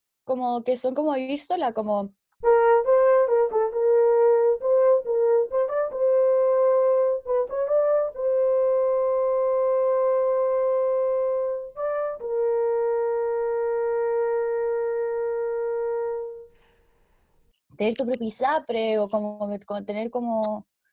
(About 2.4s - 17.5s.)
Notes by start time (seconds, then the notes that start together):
2.43 A#4
2.84 C5
3.27 A#4
3.51 A4
3.72 A#4
4.60 C5
5.05 A#4
5.50 C5
5.68 D5
5.91 C5
7.25 B4
7.49 C#5
7.67 D5
8.15 C5
11.75 D5
12.20 A#4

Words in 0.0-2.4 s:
como que son como vivir sola, como